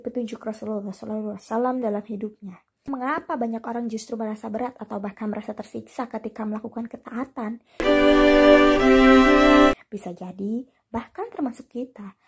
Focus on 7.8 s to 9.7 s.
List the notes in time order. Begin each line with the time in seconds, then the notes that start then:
7.80 B3 D4 G4 D5
8.78 C4 E5
9.25 D4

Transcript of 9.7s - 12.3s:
Bisa jadi, bahkan termasuk kita,